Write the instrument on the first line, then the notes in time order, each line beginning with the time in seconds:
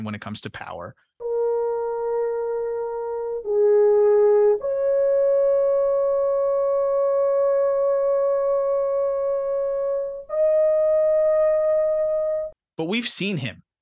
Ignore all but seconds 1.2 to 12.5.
horn
1.20 A#4
3.44 G#4
4.60 C#5
10.29 D#5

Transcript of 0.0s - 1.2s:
And when it comes to power,